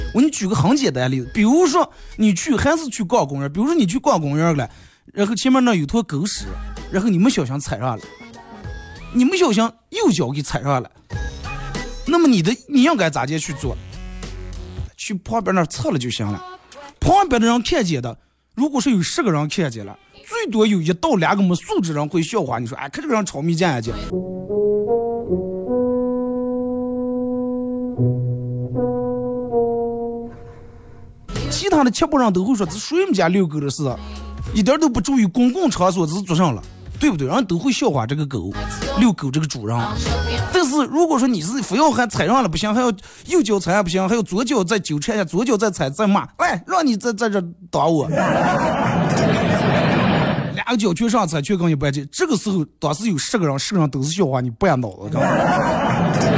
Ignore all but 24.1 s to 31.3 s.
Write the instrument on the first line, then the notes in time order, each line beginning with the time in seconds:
tuba
24.10 F#3
24.48 G#3
24.87 A#3
25.29 F#3
25.66 B3
27.97 B2
28.75 B3
29.50 A#3